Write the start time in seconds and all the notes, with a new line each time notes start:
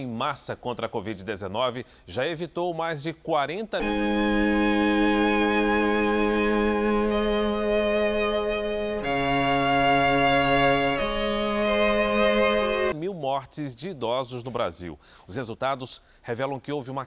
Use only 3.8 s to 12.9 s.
3.80 G#3 D#4 C5 G#5
7.07 G#4 D#5
9.02 C#3 C#5 F5
10.97 G#3 D#5
11.66 C5
12.61 F#4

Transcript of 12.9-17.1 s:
mil mortes de idosos no Brasil. Os resultados revelam que houve uma